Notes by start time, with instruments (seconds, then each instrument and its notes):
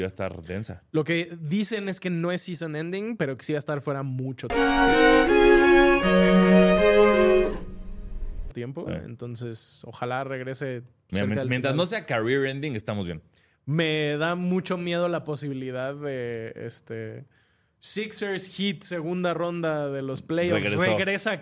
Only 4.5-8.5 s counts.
4.50 cello A#3, viola C#4, violin A#4 F#5
4.92 cello C4, viola D#4
5.25 cello C#4, viola F4, violin G#4 G#5
5.62 violin C#5
6.02 cello F#3, viola A#4, violin D#5
6.76 cello G#3, viola G#4, violin C5
7.12 viola F#4